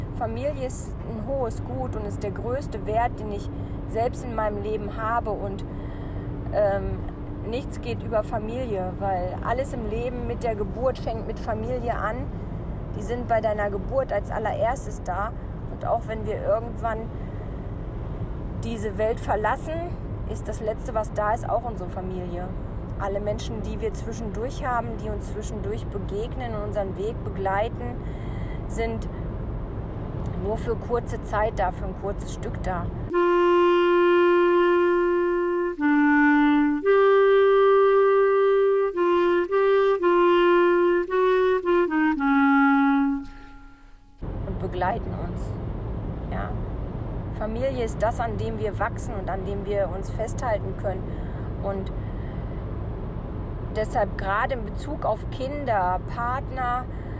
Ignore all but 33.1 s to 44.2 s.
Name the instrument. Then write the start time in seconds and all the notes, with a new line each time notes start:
clarinet
33.10 F4
35.77 D4
36.82 G4
38.93 F4
39.48 G4
39.99 F4
41.07 F#4
41.63 F4
41.87 D#4
42.15 C#4